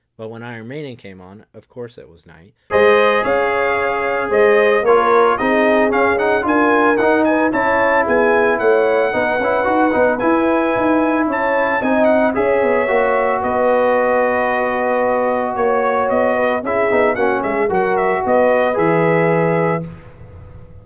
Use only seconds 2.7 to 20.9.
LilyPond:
<<
  \new Staff \with { instrumentName = "trumpet" } { \time 4/4 \tempo 4 = 112 dis''4 f''2 dis''4 | cis''4 dis''4 f''8 fis''8 gis''4 | fis''8 gis''8 a''4 gis''4 fis''4~ | fis''2 gis''2 |
a''4 gis''8 fis''8 e''2 | dis''1 | cis''4 dis''4 e''4 fis''8 e''8 | fis''8 e''8 dis''4 e''2 | }
  \new Staff \with { instrumentName = "horn" } { \time 4/4 c''4 cis''2 c''4 | ais'4 gis'2 ais'4~ | ais'8 b'8 cis''4 gis'4 cis''4 | b'1 |
cis''4 dis''4 cis''2 | b'1 | cis''4. b'8 gis'4 fis'8 gis'8 | ais'4 b'2. | }
  \new Staff \with { instrumentName = "trombone" } { \time 4/4 gis'1 | f'4 dis'4 cis'8 dis'8 f'4 | dis'4 e'2. | dis'8 e'8 fis'8 dis'8 e'2~ |
e'4 dis'4 gis'4 fis'4~ | fis'1~ | fis'2 e'8 dis'8 cis'4 | fis'2 gis'2 | }
  \new Staff \with { instrumentName = "tuba" } { \time 4/4 gis4 cis'2 gis4 | ais4 c'4 cis'4 d'4 | dis'4 cis'4 b4 a4 | b8 cis'8 dis'8 b8 e'4 dis'4 |
cis'4 c'4 cis'8 b8 ais4 | b1 | ais4 b4 cis'8 b8 ais8 gis8 | fis4 b4 e2 | }
>>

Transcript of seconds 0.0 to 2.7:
But when iron maiden came on of course it was night